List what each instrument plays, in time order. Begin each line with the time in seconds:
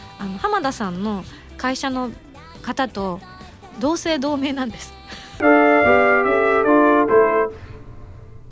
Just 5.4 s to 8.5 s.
5.40 tuba D4, trombone A4, horn D5, trumpet F5
5.83 tuba B3, trombone G4
6.24 tuba C#4, horn A4, trumpet E5
6.63 tuba D4, trombone F4, trumpet D5
7.08 tuba A3, trombone E4, trumpet C5